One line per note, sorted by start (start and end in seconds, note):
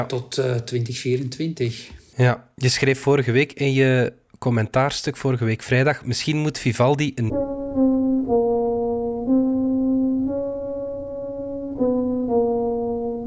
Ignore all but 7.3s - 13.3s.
7.30 7.74 C#4
7.74 8.24 C4
8.27 9.26 A#3
9.26 10.26 C4
10.26 11.76 C#4
11.78 12.28 B3
12.28 13.26 A#3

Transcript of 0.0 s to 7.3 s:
tot uh, 2024. Ja, je schreef vorige week in je commentaarstuk, vorige week vrijdag, misschien moet Vivaldi een